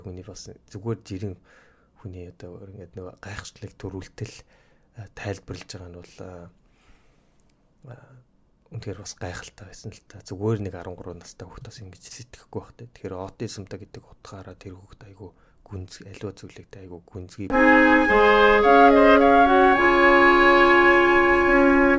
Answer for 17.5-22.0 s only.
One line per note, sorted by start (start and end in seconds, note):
17.50 18.06 C4
17.50 18.07 D#4
17.50 18.08 G#4
17.50 18.62 G#5
18.07 18.64 G#3
18.07 19.46 G#4
18.07 18.61 C5
18.61 19.76 C#4
18.61 18.89 C#5
18.61 18.90 F5
18.90 19.19 C5
18.90 19.18 D#5
19.19 21.99 C#5
19.19 19.46 F5
19.46 19.74 F#4
19.46 19.74 F#5
19.74 21.44 C#3
19.74 21.99 F4
19.74 21.98 G#5
21.46 21.99 C#4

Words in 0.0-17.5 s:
хүний бас зүгээр жирийн хүний одоо ингээд нөгөө гайхшлыг төрүүлтэл тайлбарлаж байгаа нь бол үнэхээр бас гайхалтай байсан л та зүгээр нэг 13 настай хүүхд бас ингэж сэтгэхгүй байх те тэгэхээр аутизмтай гэдэг утгаараа тэр хүүхд айгу гүнз аливаа зүйлийг айгу гүнзгий